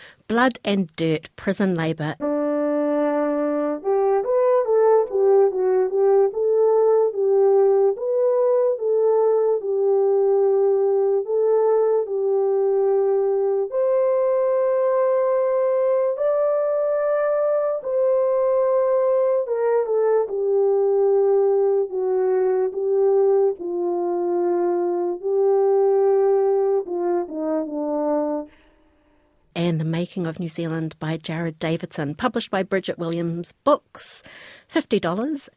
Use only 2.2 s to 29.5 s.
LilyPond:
\new Staff \with { instrumentName = "horn" } { \time 4/4 \tempo 4 = 73 d'2 g'8 b'8 a'8 g'8 | fis'8 g'8 a'4 g'4 b'4 | a'4 g'2 a'4 | g'2 c''2~ |
c''4 d''2 c''4~ | c''4 ais'8 a'8 g'2 | fis'4 g'4 f'2 | g'2 f'8 dis'8 d'4 | }